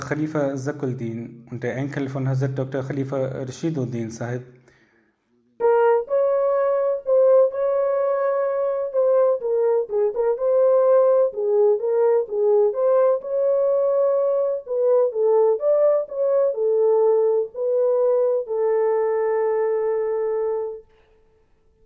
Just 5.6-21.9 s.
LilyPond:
\new Staff \with { instrumentName = "horn" } { \time 4/4 \tempo 4 = 126 ais'4 cis''2 c''4 | cis''2. c''4 | ais'4 gis'8 ais'8 c''2 | gis'4 ais'4 gis'4 c''4 |
cis''2. b'4 | a'4 d''4 cis''4 a'4~ | a'4 b'2 a'4~ | a'1 | }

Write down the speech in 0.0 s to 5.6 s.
Khalifa Zakuldin und der Enkel von Hazrat Dr. Khalifa Rashiduddin Sahib.